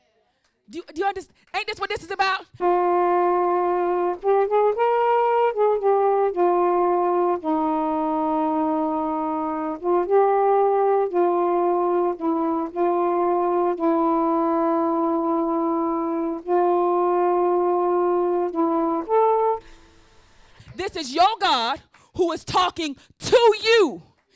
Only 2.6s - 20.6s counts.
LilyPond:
\new Staff \with { instrumentName = "saxophone" } { \time 4/4 \tempo 4 = 113 f'2. g'8 gis'8 | ais'4. gis'8 g'4 f'4~ | f'4 dis'2.~ | dis'4. f'8 g'2 |
f'2 e'4 f'4~ | f'4 e'2.~ | e'2 f'2~ | f'2 e'4 a'4 | }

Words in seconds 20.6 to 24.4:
This is your God who is talking to you.